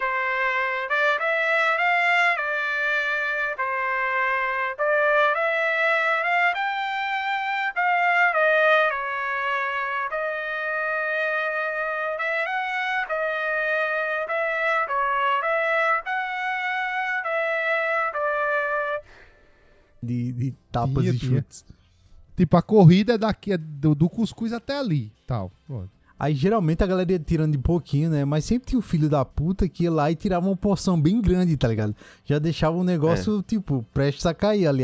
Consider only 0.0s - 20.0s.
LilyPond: \new Staff \with { instrumentName = "trumpet" } { \time 4/4 \tempo 4 = 101 c''4. d''8 e''4 f''4 | d''2 c''2 | d''4 e''4. f''8 g''4~ | g''4 f''4 dis''4 cis''4~ |
cis''4 dis''2.~ | dis''8 e''8 fis''4 dis''2 | e''4 cis''4 e''4 fis''4~ | fis''4 e''4. d''4. | }